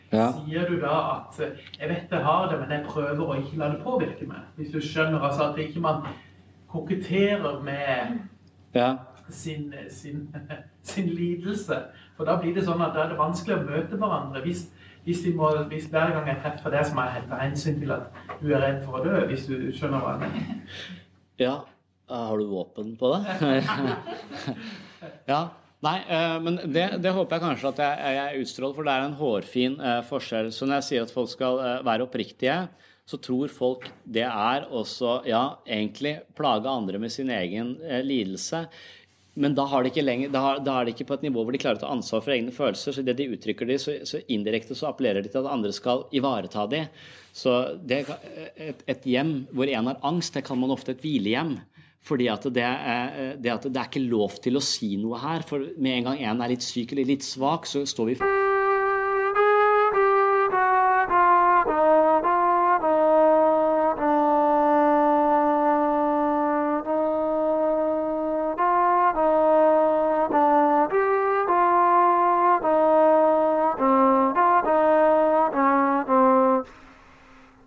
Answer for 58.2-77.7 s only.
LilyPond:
\new Staff \with { instrumentName = "trombone" } { \time 4/4 \tempo 4 = 104 g'2 gis'4 g'4 | fis'4 f'4 dis'4 f'4 | dis'2 d'2~ | d'2. dis'4~ |
dis'2 f'4 dis'4~ | dis'4 d'4 g'4 f'4~ | f'4 dis'2 c'4 | f'8 dis'4. cis'4 c'4 | }